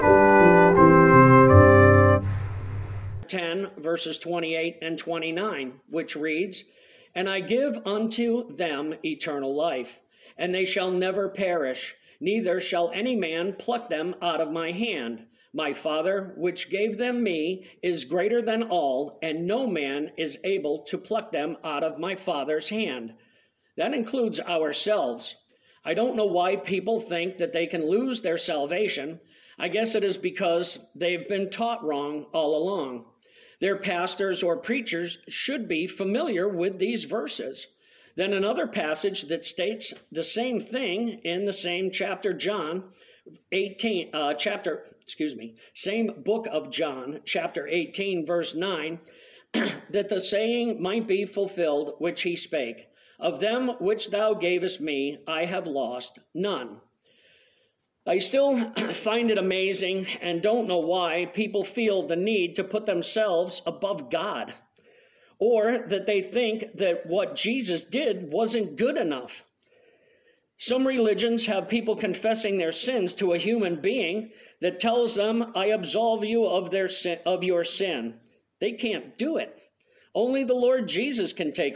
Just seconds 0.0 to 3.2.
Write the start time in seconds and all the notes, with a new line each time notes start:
0.00 D4 G4 B4
0.06 G3
0.39 F3
0.76 E3 C4 C5
1.13 C3
1.48 G2 D5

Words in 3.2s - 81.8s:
10, verses 28 and 29, which reads, And I give unto them eternal life, and they shall never perish neither shall any man pluck them out of my hand. My Father, which gave them me, is greater than all, and no man is able to pluck them out of my Father's hand. That includes ourselves. I don't know why people think that they can lose their salvation. I guess it is because they've been taught wrong all along. Their pastors or preachers should be familiar with these verses. Then another passage that states the same thing in the same chapter, John 18, uh, chapter, excuse me, same book of John, chapter 18, verse 9, that the saying might be fulfilled which he spake Of them which thou gavest me, I have lost none. I still find it amazing and don't know why people feel the need to put themselves above God. or that they think that what Jesus did wasn't good enough. Some religions have people confessing their sins to a human being that tells them, I absolve you of, their sin, of your sin. They can't do it. Only the Lord Jesus can take